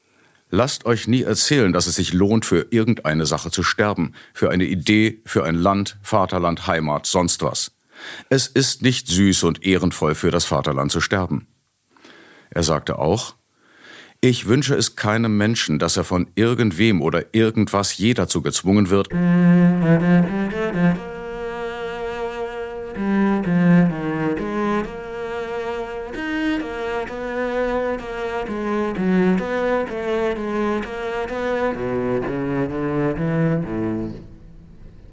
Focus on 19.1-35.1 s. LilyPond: \new Staff \with { instrumentName = "cello" } { \time 4/4 \tempo 4 = 128 f4. e8 f8 g8 a8 f8 | ais1~ | ais16 g4 f4 dis4 gis8.~ | gis16 ais2~ ais8. dis'4 |
ais4 b2 ais4 | gis4 fis4 b4 a4 | gis4 ais4 b4 b,4 | cis4 d4 e4 a,4 | }